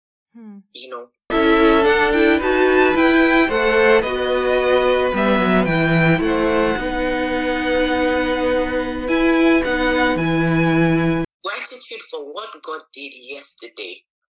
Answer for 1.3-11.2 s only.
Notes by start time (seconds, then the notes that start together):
1.30 C#4 E4 A4 E5
1.82 D4 F#5
2.12 E4 G5
2.37 D#4 F#4 B4 A5
2.93 E4 G5
3.48 A3 A4 C5 F#5
4.01 B3 F#4 B4 D#5
5.12 G3 B3 E5
5.39 F#3
5.65 E3 E4 G5
6.20 A3 C5 F#5
6.76 B3 D#4 B4
9.07 E4 G#5
9.64 B3 D#4 F#5
10.15 E3 E4 G#5